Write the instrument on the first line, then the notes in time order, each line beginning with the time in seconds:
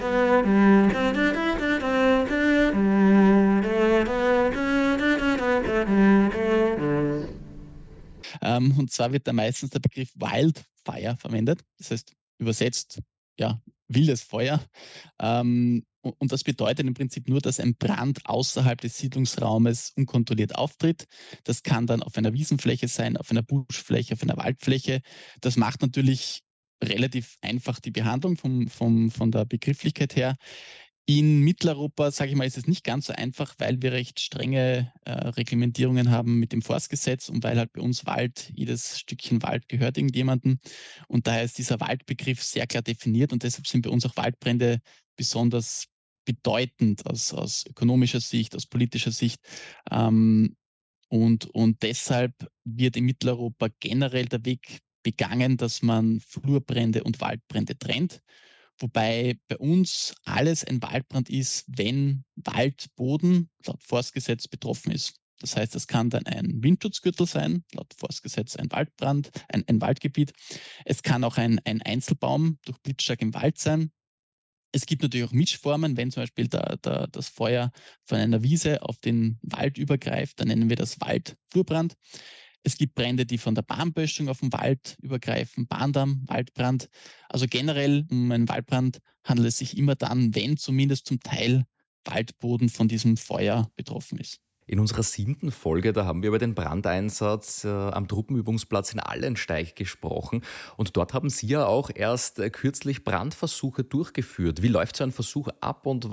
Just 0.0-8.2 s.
cello
0.00 B3
0.44 G3
0.93 C4
1.15 D4
1.34 E4
1.59 D4
1.81 C4
2.28 D4
2.72 G3
3.62 A3
4.06 B3
4.54 C#4
4.99 D4
5.19 C#4
5.38 B3
5.66 A3
5.86 G3
6.32 A3
6.77 D3